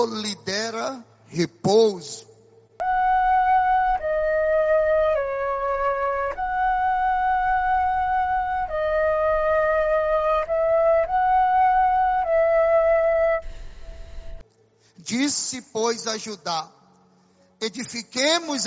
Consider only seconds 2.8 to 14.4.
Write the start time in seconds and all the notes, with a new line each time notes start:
2.80 F#5
3.99 D#5
5.15 C#5
6.35 F#5
8.68 D#5
10.47 E5
11.06 F#5
12.23 E5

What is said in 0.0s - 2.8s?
lhe dera repouso.